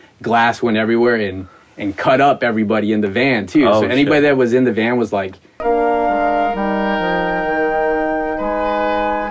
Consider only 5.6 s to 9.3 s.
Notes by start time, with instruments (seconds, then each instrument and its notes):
5.60 bassoon A#3, horn D4, oboe A#4, flute F5
6.08 bassoon G#3
6.51 bassoon G3, horn D#4, flute G5
6.99 bassoon F3
7.44 bassoon D#3
8.37 bassoon G#3, oboe B4, flute G#5